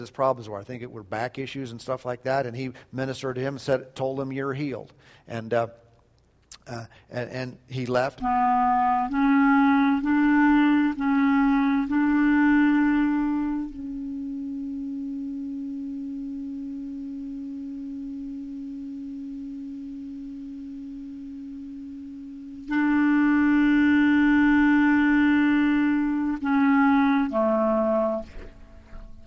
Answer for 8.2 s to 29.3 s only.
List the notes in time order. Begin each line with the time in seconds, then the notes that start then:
8.20 B3
9.09 C#4
10.02 D4
10.96 C#4
11.87 D4
13.70 C#4
22.68 D4
26.41 C#4
27.30 A3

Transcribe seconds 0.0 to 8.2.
his problems were. I think it were back issues and stuff like that. And he ministered to him, said, told him you're healed. And uh, uh, and, and, he left.